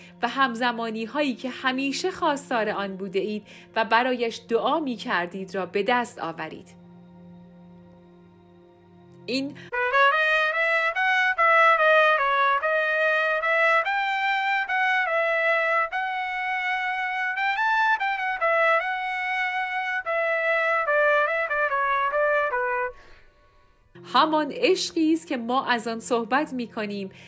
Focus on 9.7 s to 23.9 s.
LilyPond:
\new Staff \with { instrumentName = "trumpet" } { \time 4/4 \tempo 4 = 145 b'8 cis''8 dis''4 e''4 fis''4 | e''4 dis''4 cis''4 dis''4~ | dis''4 e''4 g''2 | fis''4 e''2 fis''4~ |
fis''2~ fis''8 g''8 a''4 | g''8 fis''8 e''4 fis''2~ | fis''4 e''2 d''4 | e''8 d''8 cis''4 d''4 b'4 | }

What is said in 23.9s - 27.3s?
همان عشقی است که ما از آن صحبت می کنیم